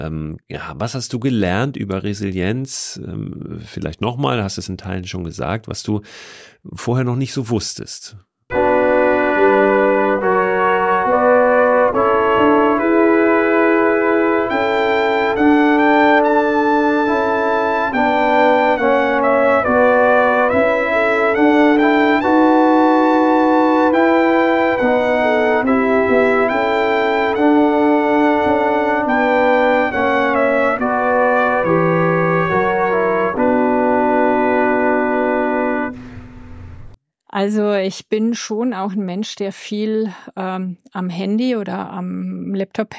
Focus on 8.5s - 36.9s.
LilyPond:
<<
  \new Staff \with { instrumentName = "trumpet" } { \time 4/4 \tempo 4 = 70 b'2 cis''4 d''4 | cis''4 b'2 g''4 | fis''8 g''8 a''2 g''4 | fis''8 e''8 d''4 e''4 fis''8 g''8 |
a''2 g''4 fis''4 | e''4 g''4 fis''2 | g''4 fis''8 e''8 d''4 cis''4~ | cis''4 b'2. | }
  \new Staff \with { instrumentName = "horn" } { \time 4/4 fis'4 b'4 ais'4 b'4 | a'4 gis'2 a'4~ | a'2. b'4 | cis''4 b'4. a'4. |
b'2.~ b'8 a'8 | g'4 a'2. | b'4 cis''4 b'2 | ais'4 fis'2. | }
  \new Staff \with { instrumentName = "trombone" } { \time 4/4 d'2 fis'2 | e'1 | d'2 e'4 d'4 | cis'4 fis'4 e'4 d'8 e'8 |
fis'2 e'4 dis'4 | e'2 d'2~ | d'4 cis'4 fis'4 g'4 | fis'8 e'8 d'2. | }
  \new Staff \with { instrumentName = "tuba" } { \time 4/4 b4 g4 fis4 b4 | cis'8 d'8 e'2 cis'4 | d'2 cis'4 b4 | ais4 b4 cis'4 d'4 |
dis'2 e'4 b4 | c'8 b8 cis'4 d'4~ d'16 cis'8. | b4 ais4 b4 e4 | fis4 b2. | }
>>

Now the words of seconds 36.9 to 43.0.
Also ich bin schon auch ein Mensch, der viel ähm, am Handy oder am Laptop